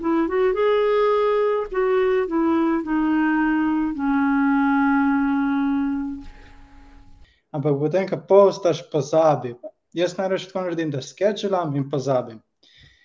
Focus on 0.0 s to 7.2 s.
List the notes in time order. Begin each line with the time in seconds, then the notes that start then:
0.00 E4
0.28 F#4
0.53 G#4
1.71 F#4
2.27 E4
2.83 D#4
3.94 C#4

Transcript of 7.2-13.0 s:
ampak potem, ko postaš, pozabi. Jaz najraje tako naredim, da skedžulam in pozabim.